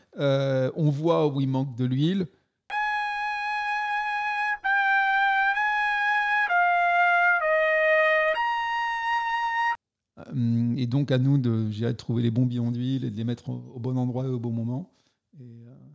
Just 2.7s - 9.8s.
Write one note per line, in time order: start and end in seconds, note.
2.70 4.57 G#5
4.63 5.54 G5
5.54 6.48 G#5
6.48 7.40 F5
7.40 8.34 D#5
8.35 9.75 A#5